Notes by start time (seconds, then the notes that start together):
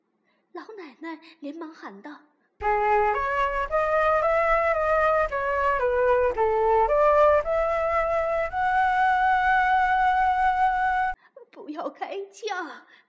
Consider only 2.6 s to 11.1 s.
2.61 G#4
3.14 C#5
3.69 D#5
4.22 E5
4.74 D#5
5.30 C#5
5.79 B4
6.36 A4
6.87 D5
7.44 E5
8.50 F#5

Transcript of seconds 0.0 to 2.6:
老奶奶连忙喊道